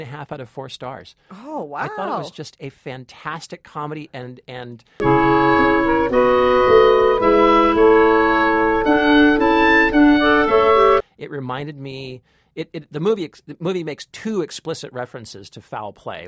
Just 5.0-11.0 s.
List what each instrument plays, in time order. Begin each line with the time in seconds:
5.00 tuba C#3, clarinet E4, saxophone G#4, oboe C#5
5.58 tuba C#4
5.84 saxophone A#4
6.09 tuba B3, clarinet F#4, saxophone B4, oboe D#5
6.67 tuba A3
7.19 tuba G#3, clarinet E4, oboe E5
7.74 tuba A3, saxophone A4, oboe C#5
8.84 tuba D4, clarinet D4, oboe F#5
9.36 tuba C#4, clarinet E4, oboe A5
9.90 clarinet D4, tuba D4, oboe F#5
10.18 clarinet A4, saxophone D5
10.47 tuba A3, saxophone C#5, oboe E5
10.75 clarinet G4